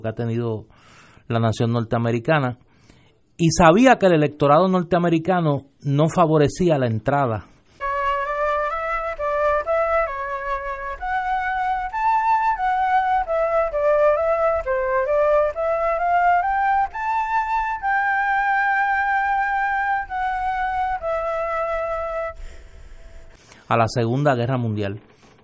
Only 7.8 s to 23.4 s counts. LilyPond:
\new Staff \with { instrumentName = "flute" } { \time 4/4 \tempo 4 = 132 cis''4 d''4 e''4 d''4 | e''4 cis''2 fis''4~ | fis''4 a''4. fis''4. | e''4 d''4 e''4 c''4 |
d''4 e''4 f''4 g''4 | a''2 g''2~ | g''2. fis''4~ | fis''4 e''2. | }